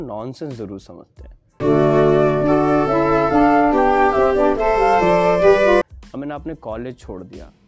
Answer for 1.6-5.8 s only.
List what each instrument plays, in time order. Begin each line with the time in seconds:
1.60 tuba D3, saxophone A3, viola F#4, flute D5
2.40 tuba D4, saxophone F#4, viola A4
2.86 tuba C#4, saxophone E4, flute E5
3.29 saxophone D4, tuba D4, flute F5
3.72 tuba B3, viola G4, flute G5
4.12 tuba C4, saxophone C4, flute E5
4.34 tuba B3, saxophone D4, flute D5
4.55 tuba A3, saxophone A4, viola C5, flute E5
4.76 tuba G3, flute F5
4.99 tuba F3, flute D5
5.39 tuba G3, saxophone G4, viola B4
5.62 saxophone F4